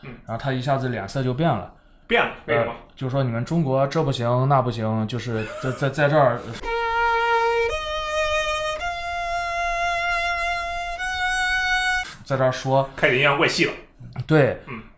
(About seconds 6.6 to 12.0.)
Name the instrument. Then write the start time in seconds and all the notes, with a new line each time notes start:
violin
6.63 A#4
7.69 D#5
8.80 F5
10.98 F#5